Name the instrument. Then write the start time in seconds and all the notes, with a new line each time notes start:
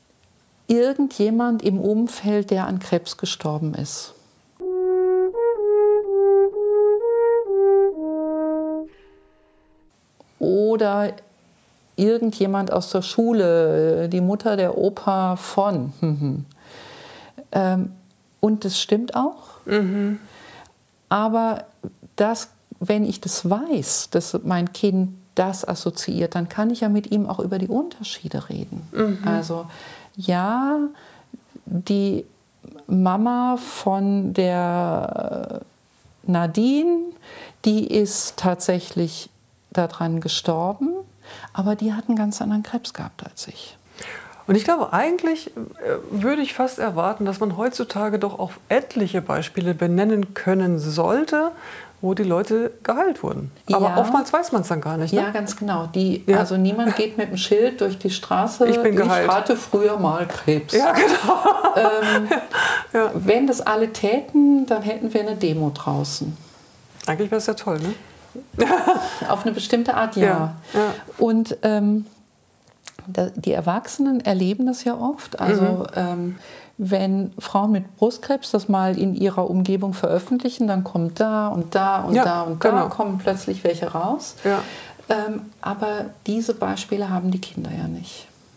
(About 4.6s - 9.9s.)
horn
4.60 F#4
5.34 A#4
5.55 G#4
6.03 G4
6.52 G#4
6.99 A#4
7.45 G4
7.92 D#4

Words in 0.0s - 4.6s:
irgendjemand im Umfeld, der an Krebs gestorben ist.